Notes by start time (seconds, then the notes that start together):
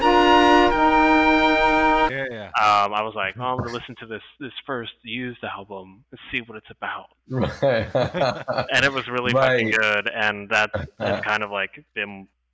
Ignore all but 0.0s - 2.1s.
0.00 D4 F4 A#4 A#5
0.70 D#4 G5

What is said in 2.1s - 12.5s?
yeah, yeah. Um, I was like, oh, I'm gonna listen to this this first used album and see what it's about. Right. And it was really fucking good. And that's that's kind of like been